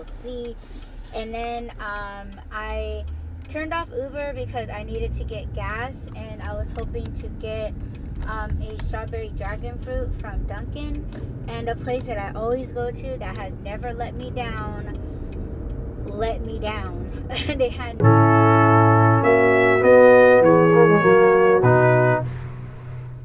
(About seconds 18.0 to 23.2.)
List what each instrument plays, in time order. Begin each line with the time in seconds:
18.00 tuba A2, trombone C#4, horn E4, trumpet A4
19.23 tuba A#3, horn F#4, trumpet E5
19.79 trombone B3, tuba B3, trumpet D#5
20.41 tuba E3, horn G#4, trumpet C#5
20.74 trombone A#3
20.88 trombone G#3
21.01 tuba F#3, trombone A#3, horn F#4
21.62 tuba B2, trombone D#4, trumpet B4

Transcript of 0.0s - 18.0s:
see. And then um, I turned off Uber because I needed to get gas, and I was hoping to get um, a strawberry dragon fruit from Dunkin', and a place that I always go to that has never let me down. Let me down. they had